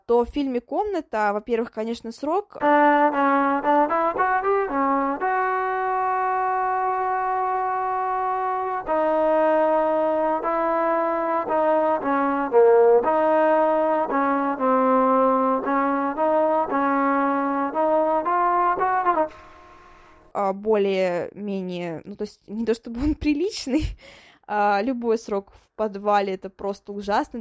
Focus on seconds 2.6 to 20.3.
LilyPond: \new Staff \with { instrumentName = "trombone" } { \time 4/4 \tempo 4 = 115 d'4 cis'4 d'8 e'8 fis'8 g'8 | cis'4 fis'2.~ | fis'1 | dis'2. e'4~ |
e'4 dis'4 cis'4 ais4 | dis'2 cis'4 c'4~ | c'4 cis'4 dis'4 cis'4~ | cis'4 dis'4 f'4 fis'8 f'16 dis'16 | }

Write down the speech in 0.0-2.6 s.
то в фильме «Комната», во-первых, конечно, срок